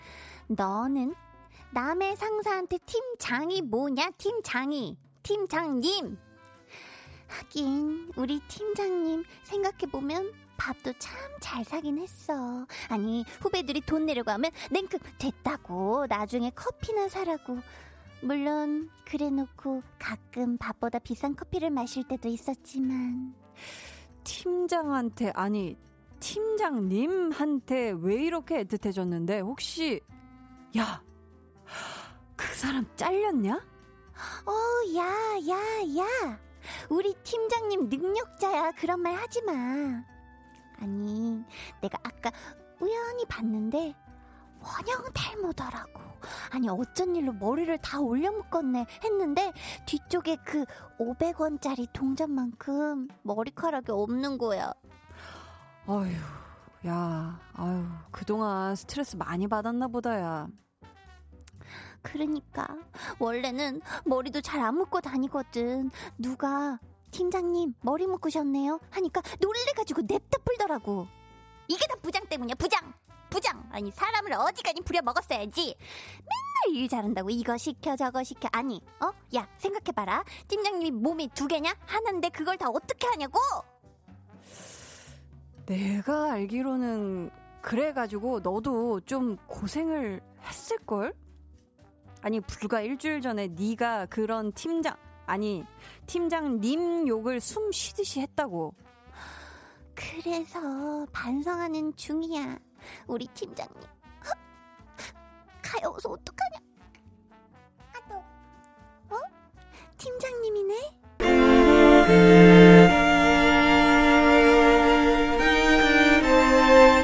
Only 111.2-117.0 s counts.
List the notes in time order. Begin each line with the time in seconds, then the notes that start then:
111.20 A3 C4 F4 F5
111.65 D4
112.06 F3 D#4 A4
112.88 A#3 D4 A#4
115.38 D#4 G5
115.81 D4
116.20 C4 C5 A5